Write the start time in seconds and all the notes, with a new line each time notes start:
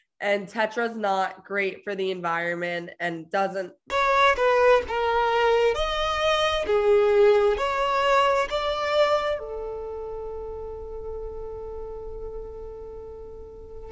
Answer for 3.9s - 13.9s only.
3.90 C#5
4.36 B4
4.88 A#4
5.74 D#5
6.66 G#4
7.57 C#5
8.50 D5
9.38 A4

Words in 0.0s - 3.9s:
And tetra is not great for the environment and doesn't